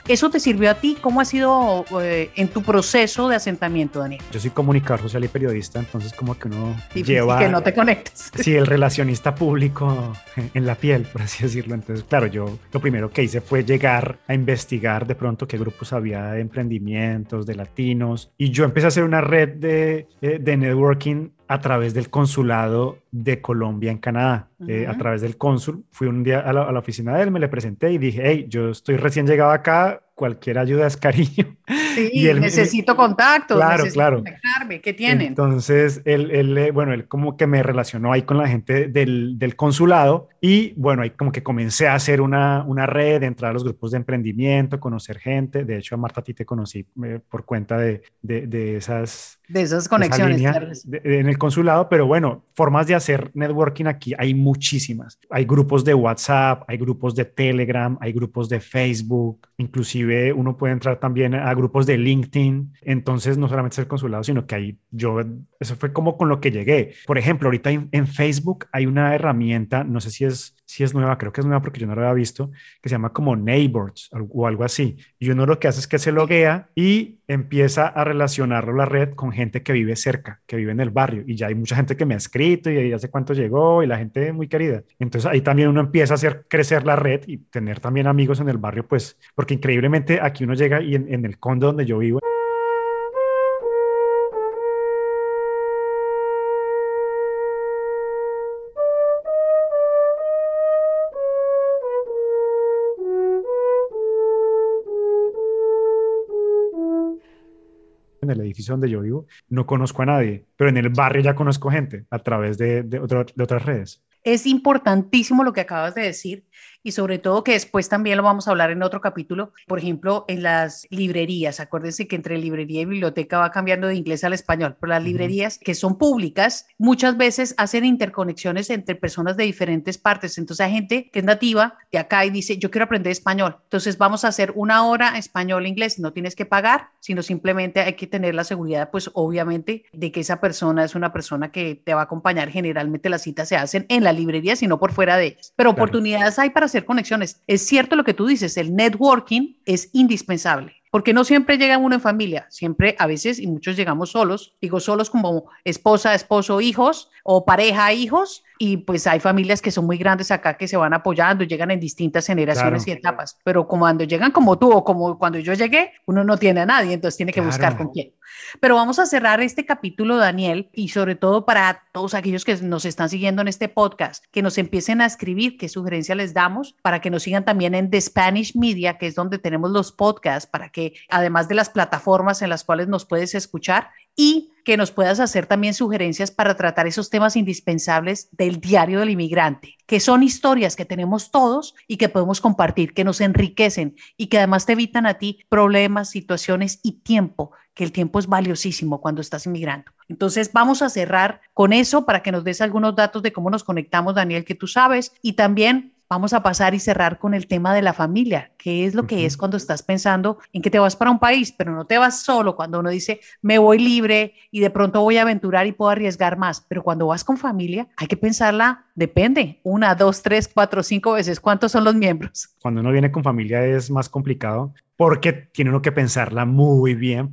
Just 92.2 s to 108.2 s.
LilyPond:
\new Staff \with { instrumentName = "horn" } { \time 4/4 \tempo 4 = 128 ais'2 c''4 ais'4~ | ais'8 a'8 ais'2.~ | ais'1~ | ais'2 d''4 dis''4 |
d''4 dis''2 cis''4~ | cis''8 b'8 ais'2 fis'4 | b'4 a'2 gis'4 | a'2 gis'4 e'4 | }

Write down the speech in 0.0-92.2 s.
¿Eso te sirvió a ti? ¿Cómo ha sido eh, en tu proceso de asentamiento, Daniel? Yo soy comunicador social y periodista, entonces como que uno lleva... que no te conectes. Sí, el relacionista público en la piel, por así decirlo. Entonces, claro, yo lo primero que hice fue llegar a investigar de pronto qué grupos había de emprendimientos, de latinos, y yo empecé a hacer una red de, eh, de networking a través del consulado de Colombia en Canadá. Eh, a través del cónsul, fui un día a la, a la, oficina de él, me le presenté y dije, hey, yo estoy recién llegado acá, cualquier ayuda es cariño. Sí, y él, necesito contactos, claro, necesito claro. conectarme, ¿qué tienen? Entonces, él, él, eh, bueno, él como que me relacionó ahí con la gente del, del, consulado y bueno, ahí como que comencé a hacer una, una red, entrar a los grupos de emprendimiento, conocer gente. De hecho, a Marta, a ti te conocí eh, por cuenta de, de, de, esas... De esas conexiones. en el consulado, pero bueno, formas de hacer networking aquí hay muchísimas. Hay grupos de WhatsApp, hay grupos de Telegram, hay grupos de Facebook, inclusive uno puede entrar también a grupos de LinkedIn. Entonces, no solamente es el consulado, sino que ahí yo, eso fue como con lo que llegué. Por ejemplo, ahorita en, Facebook hay una herramienta, no sé si es, si es nueva, creo que es nueva porque yo no la había visto, que se llama como Neighbors o algo así. Y uno lo que hace es que se loguea y empieza a relacionarlo la red con gente que vive cerca, que vive en el barrio. Y ya hay mucha gente que me ha escrito y ya sé cuánto llegó y la gente muy querida. Entonces ahí también uno empieza a hacer crecer la red y tener también amigos en el barrio, pues, porque increíblemente aquí uno llega y en, el condo donde yo vivo,